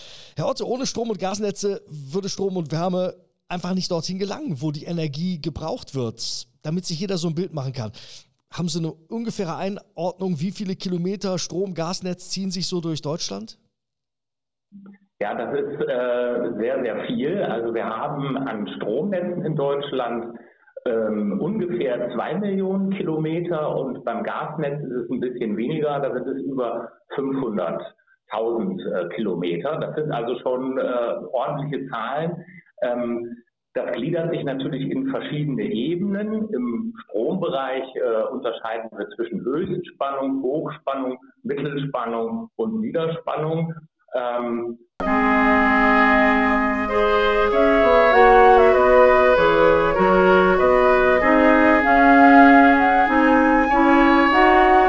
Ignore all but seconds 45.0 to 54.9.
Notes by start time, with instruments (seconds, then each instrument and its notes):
45.00 bassoon G#3, clarinet C4, oboe G#4, flute D#5
46.88 clarinet G#4, oboe C5
47.51 bassoon C#4, oboe C#5, flute E5
47.82 bassoon B3
48.11 bassoon A#3, clarinet F#4, flute F#5
48.58 flute E5
48.72 bassoon B3, oboe B4, flute D#5
49.36 bassoon E3, clarinet G#4, flute C#5
49.94 bassoon F#3, clarinet F#4, oboe A#4
50.58 bassoon B3, oboe B4, flute D#5
51.20 bassoon C4, clarinet D#4, oboe G#4
51.81 clarinet C#4, bassoon C#4, flute F5
52.77 flute F#5
53.05 bassoon C4, clarinet D#4, flute G#5
53.69 bassoon C#4, clarinet E4, oboe C#5
54.30 bassoon D#4, clarinet F#4, flute F#5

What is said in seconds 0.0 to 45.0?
Herr Otto, ohne Strom- und Gasnetze würde Strom und Wärme einfach nicht dorthin gelangen, wo die Energie gebraucht wird, damit sich jeder so ein Bild machen kann. Haben Sie eine ungefähre Einordnung, wie viele Kilometer Strom, Gasnetz ziehen sich so durch Deutschland? Ja, das ist äh, sehr, sehr viel. Also wir haben an Stromnetzen in Deutschland ähm, ungefähr zwei Millionen Kilometer und beim Gasnetz ist es ein bisschen weniger, da sind es über 500 1000 äh, Kilometer. Das sind also schon äh, ordentliche Zahlen. Ähm, das gliedert sich natürlich in verschiedene Ebenen. Im Strombereich äh, unterscheiden wir zwischen Höchstspannung, Hochspannung, Mittelspannung und Niederspannung. Ähm,